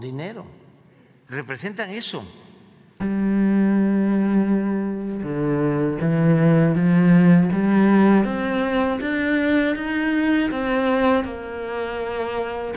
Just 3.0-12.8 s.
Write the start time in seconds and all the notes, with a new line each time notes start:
3.00 G3
5.23 D3
6.00 E3
6.75 F3
7.52 G3
8.24 C4
9.00 D4
9.75 D#4
10.50 C4
11.24 A#3